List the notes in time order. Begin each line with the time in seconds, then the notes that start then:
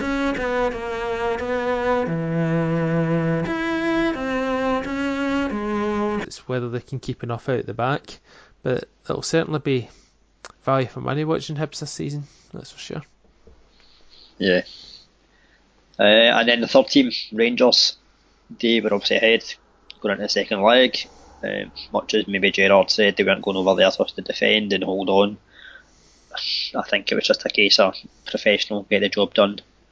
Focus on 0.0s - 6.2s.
0.00 C#4
0.37 B3
0.72 A#3
1.39 B3
2.06 E3
3.46 E4
4.14 C4
4.84 C#4
5.50 G#3